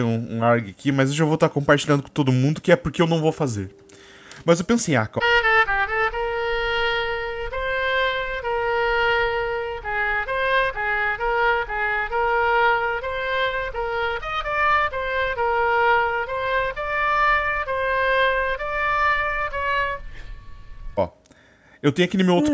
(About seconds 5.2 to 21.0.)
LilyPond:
\new Staff \with { instrumentName = "oboe" } { \time 4/4 \tempo 4 = 130 ais'8 a'8 g'8 a'8 ais'2~ | ais'4 c''2 ais'4~ | ais'2 gis'4 c''4 | gis'4 ais'4 gis'4 ais'4~ |
ais'4 c''4. ais'4 dis''8 | d''4 c''4 ais'2 | c''4 d''2 c''4~ | c''4 d''2 cis''4 | }